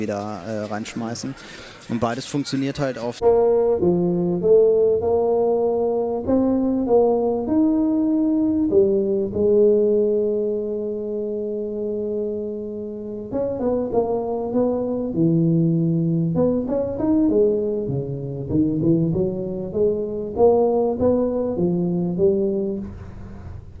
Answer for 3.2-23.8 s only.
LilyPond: \new Staff \with { instrumentName = "tuba" } { \time 4/4 \tempo 4 = 98 ais4 f4 a4 ais4~ | ais4 c'4 ais4 dis'4~ | dis'4 g4 gis2~ | gis1~ |
gis8 cis'8 b8 ais4 b4 e8~ | e4. b8 cis'8 dis'8 gis4 | cis4 dis8 e8 fis4 gis4 | ais4 b4 f4 g4 | }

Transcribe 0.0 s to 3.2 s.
da äh, reinschmeißen. Und beides funktioniert halt auf